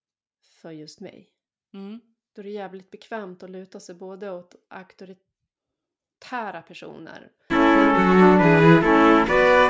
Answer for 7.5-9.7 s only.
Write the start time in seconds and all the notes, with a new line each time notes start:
7.50 A3 C#4 E4 A4
7.73 G#3
7.95 F#3 F#4
8.17 D4
8.38 E3 G#4 B4
8.62 E4
8.81 A3 C#4 E4 A4
9.27 B3 F#4 B4 D5